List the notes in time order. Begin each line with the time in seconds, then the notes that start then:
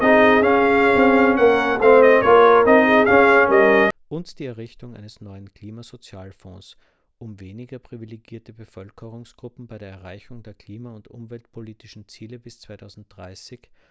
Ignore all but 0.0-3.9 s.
0.00 C4 D#4 G#4 D#5
0.41 C#4 F5
0.95 C4
1.36 A#3 A#4 F#5
1.80 A3 C4 C5 F5
2.02 D#5
2.21 A#3 F4 A#4 C#5
2.65 C4 D#4 D#5
2.85 G#4
3.05 C#4 F5
3.47 G3 A#4 D#5